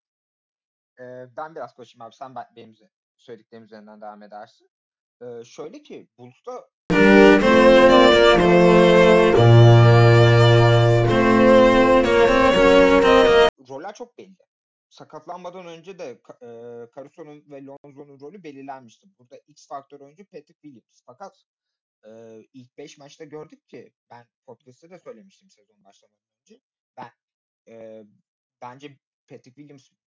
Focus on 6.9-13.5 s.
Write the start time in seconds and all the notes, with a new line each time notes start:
6.90 G3 D4 G4 A#4
7.40 A3 C4 F4 C5
7.88 A#3 D5
8.12 A#3
8.35 F3 C5
8.41 A3
9.33 A#2 A#3 D5
11.07 A3 C4 C5
12.03 A#3 C#5
12.28 C4
12.52 F#3 C#4 A#4
13.02 C4 D#5
13.25 A#3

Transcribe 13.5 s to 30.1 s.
roller çok belli. Sakatlanmadan önce de e, Caruso'nun ve Lonzo'nun rolü belirlenmişti. Burada X faktör oyuncu Patrick Williams. Fakat e, ilk 5 maçta gördük ki ben podcast'te de söylemiştim sezon başlamadan önce. Ben e, bence Patrick Williams